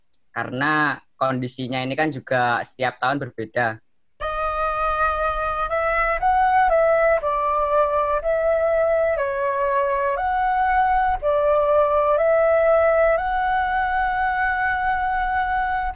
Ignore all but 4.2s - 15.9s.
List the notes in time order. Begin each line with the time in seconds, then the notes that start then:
4.20 D#5
5.69 E5
6.20 F#5
6.69 E5
7.21 D5
8.21 E5
9.17 C#5
10.16 F#5
11.21 D5
12.17 E5
13.17 F#5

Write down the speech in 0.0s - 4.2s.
Karena kondisinya ini kan juga setiap tahun berbeda.